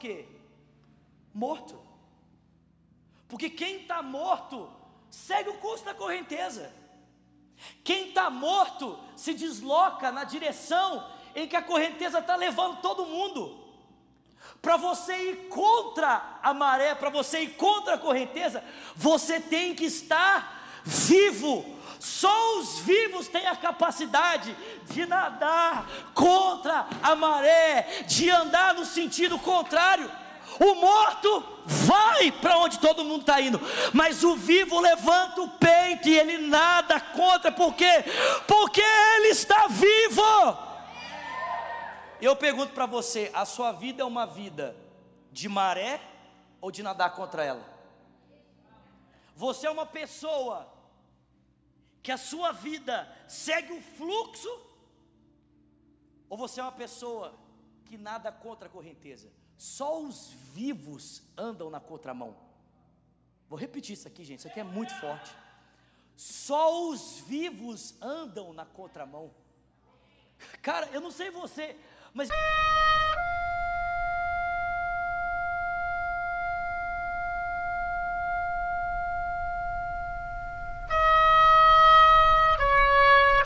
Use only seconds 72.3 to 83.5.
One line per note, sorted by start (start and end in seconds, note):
72.30 73.16 D#5
73.16 80.87 F5
80.89 82.58 D#5
82.58 83.44 C#5